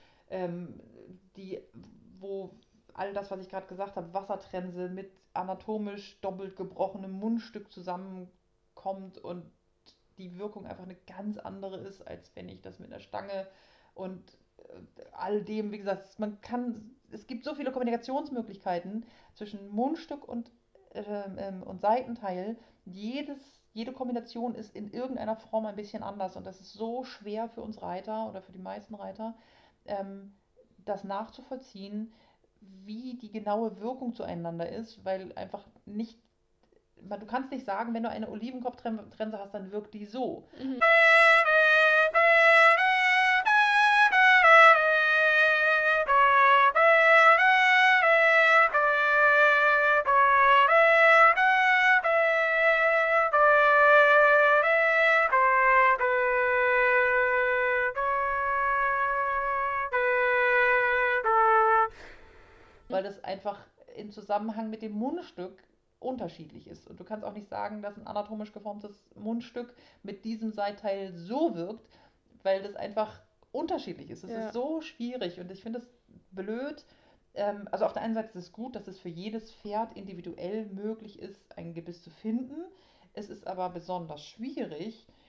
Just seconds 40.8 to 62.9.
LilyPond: \new Staff \with { instrumentName = "trumpet" } { \time 4/4 \tempo 4 = 91 e''4 dis''4 e''4 fis''4 | gis''4 fis''8 e''8 dis''2 | cis''4 e''4 fis''4 e''4 | d''2 cis''4 e''4 |
fis''4 e''2 d''4~ | d''4 e''4 c''4 b'4~ | b'2 cis''2~ | cis''4 b'2 a'4 | }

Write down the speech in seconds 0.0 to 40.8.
ähm, die, wo all das, was ich gerade gesagt habe, Wassertrense mit anatomisch doppelt gebrochenem Mundstück zusammenkommt und die Wirkung einfach eine ganz andere ist, als wenn ich das mit einer Stange und äh, all dem, wie gesagt, man kann, es gibt so viele Kommunikationsmöglichkeiten zwischen Mundstück und, ähm, und Seitenteil. Jedes, jede Kombination ist in irgendeiner Form ein bisschen anders und das ist so schwer für uns Reiter oder für die meisten Reiter, ähm, das nachzuvollziehen, wie die genaue Wirkung zueinander ist, weil einfach nicht, man- du kannst nicht sagen, wenn du eine Olivenkopftrense hast, dann wirkt die so Mhm.